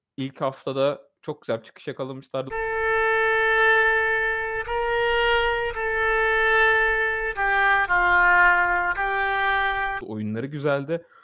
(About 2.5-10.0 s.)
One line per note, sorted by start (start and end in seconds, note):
2.50 4.64 A4
4.66 5.73 A#4
5.74 7.35 A4
7.35 7.88 G4
7.88 8.95 F4
8.95 10.01 G4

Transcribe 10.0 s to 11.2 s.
Oyunları güzeldi.